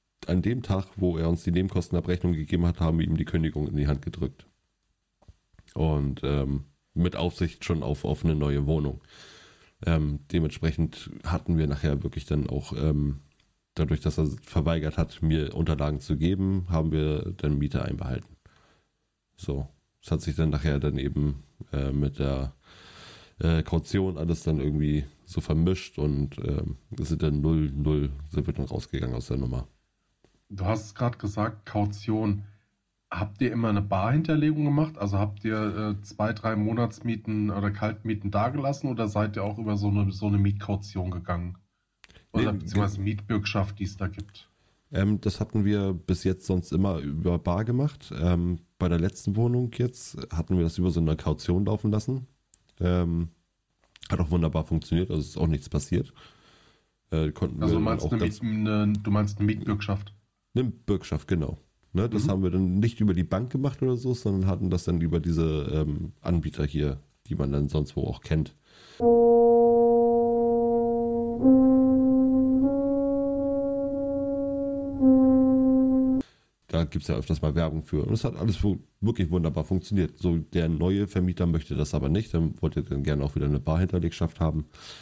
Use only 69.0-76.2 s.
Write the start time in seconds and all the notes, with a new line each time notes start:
69.00 A#3
71.42 C4
72.61 C#4
75.00 C4